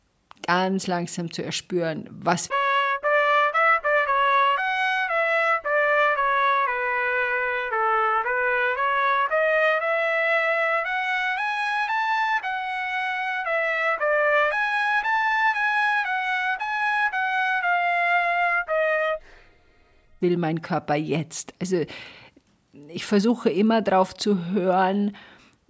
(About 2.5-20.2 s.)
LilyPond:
\new Staff \with { instrumentName = "trumpet" } { \time 4/4 \tempo 4 = 115 cis''4 d''4 e''8 d''8 cis''4 | fis''4 e''4 d''4 cis''4 | b'2 a'4 b'4 | cis''4 dis''4 e''2 |
fis''4 gis''4 a''4 fis''4~ | fis''4 e''4 d''4 gis''4 | a''4 gis''4 fis''4 gis''4 | fis''4 f''2 dis''4 | }